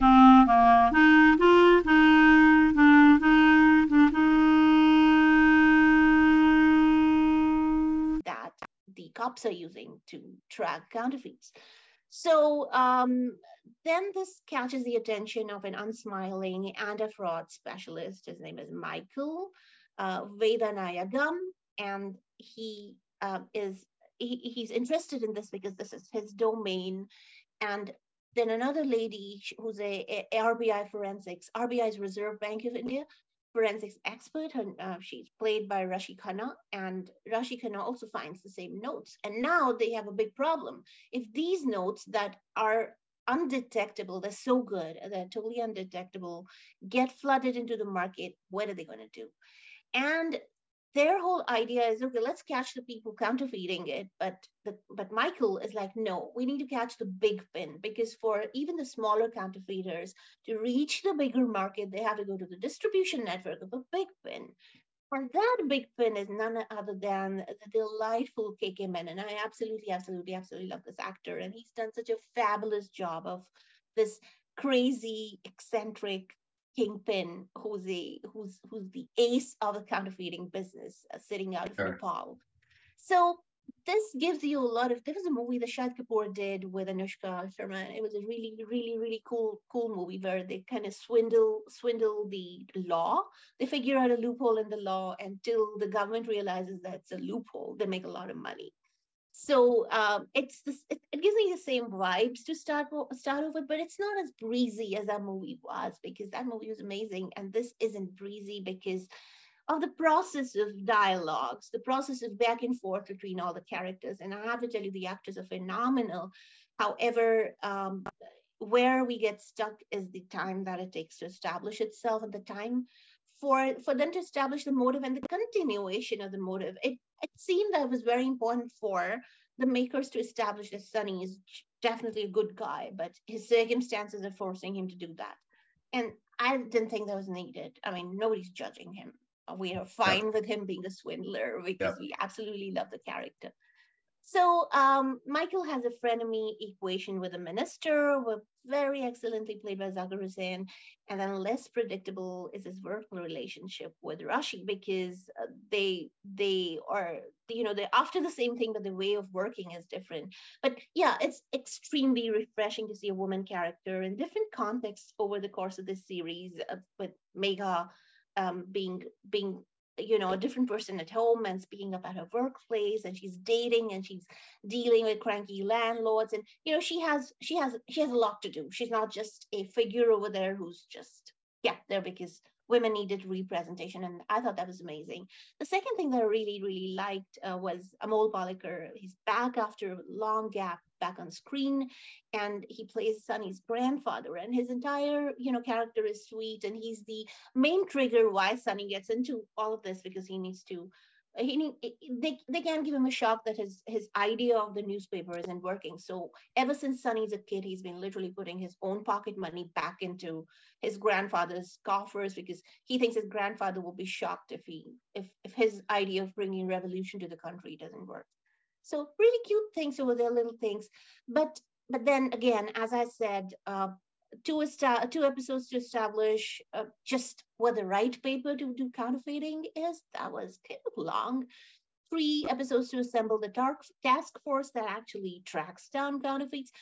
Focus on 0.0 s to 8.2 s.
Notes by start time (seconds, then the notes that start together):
0.00 C4
0.46 A#3
0.91 D#4
1.37 F4
1.84 D#4
2.74 D4
3.19 D#4
3.87 D4
4.11 D#4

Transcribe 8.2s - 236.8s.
that the cops are using to track counterfeits. So um, then this catches the attention of an unsmiling and a fraud specialist. His name is Michael uh, Vedanayagam, and he uh, is he, he's interested in this because this is his domain. And then another lady who's a, a RBI forensics, RBI's Reserve Bank of India forensics expert. Her, uh, she's played by Rashi Khanna, and Rashi Khanna also finds the same notes. And now they have a big problem. If these notes that are undetectable, they're so good, they're totally undetectable, get flooded into the market, what are they going to do? And their whole idea is okay let's catch the people counterfeiting it but the, but michael is like no we need to catch the big pin because for even the smaller counterfeiters to reach the bigger market they have to go to the distribution network of a big pin and that big pin is none other than the delightful KK. And I absolutely, absolutely, absolutely love this actor. And he's done such a fabulous job of this crazy, eccentric kingpin who's the who's who's the ace of the counterfeiting business uh, sitting out of sure. Nepal. So this gives you a lot of there was a movie that Shahid Kapoor did with Anushka Sharma. It was a really, really, really cool, cool movie where they kind of swindle swindle the law. They figure out a loophole in the law until the government realizes that it's a loophole. They make a lot of money. So um, it's this, it, it, gives me the same vibes to start start off with, but it's not as breezy as that movie was because that movie was amazing, and this isn't breezy because of the process of dialogues, the process of back and forth between all the characters. And I have to tell you, the actors are phenomenal. However, um, where we get stuck is the time that it takes to establish itself and the time for for them to establish the motive and the continuation of the motive. It it seemed that it was very important for the makers to establish that Sunny is definitely a good guy, but his circumstances are forcing him to do that. And I didn't think that was needed. I mean, nobody's judging him. We are fine yeah. with him being a swindler because yeah. we absolutely love the character. So um, Michael has a frenemy equation with a minister, with very excellently played by Hussain, and then less predictable is his work relationship with Rashi because uh, they they are you know they're after the same thing, but the way of working is different. But yeah, it's extremely refreshing to see a woman character in different contexts over the course of this series, uh, with Megha um, being being you know a different person at home and speaking about her workplace and she's dating and she's dealing with cranky landlords and you know she has she has she has a lot to do she's not just a figure over there who's just yeah there because women needed representation. And I thought that was amazing. The second thing that I really, really liked uh, was Amol Palekar. He's back after a long gap back on screen and he plays Sunny's grandfather and his entire you know character is sweet and he's the main trigger why Sunny gets into all of this because he needs to he they, they can't give him a shock that his his idea of the newspaper isn't working. So ever since Sunny's a kid he's been literally putting his own pocket money back into his grandfather's coffers because he thinks his grandfather will be shocked if he if if his idea of bringing revolution to the country doesn't work so really cute things over there little things but but then again as i said uh, two, two episodes to establish uh, just what the right paper to do counterfeiting is. That was kind of long. Three episodes to assemble the dark task force that actually tracks down counterfeits.